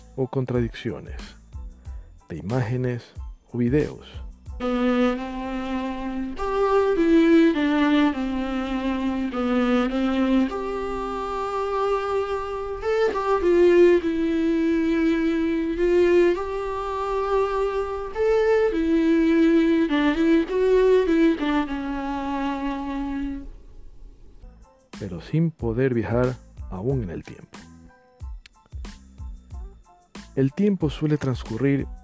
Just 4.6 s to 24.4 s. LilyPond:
\new Staff \with { instrumentName = "viola" } { \time 4/4 \tempo 4 = 102 b4 c'2 g'4 | e'4 d'4 c'2 | b4 c'4 g'2~ | g'2 a'8 g'8 f'4 |
e'2. f'4 | g'2. a'4 | e'2 d'8 e'8 fis'4 | e'8 d'8 cis'2. | }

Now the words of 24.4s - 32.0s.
pero sin poder viajar aún en el tiempo. El tiempo suele transcurrir